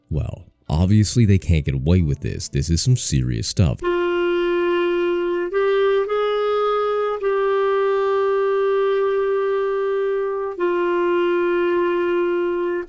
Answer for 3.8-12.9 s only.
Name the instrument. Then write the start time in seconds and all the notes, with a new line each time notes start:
clarinet
3.82 F4
5.51 G4
6.06 G#4
7.20 G4
10.57 F4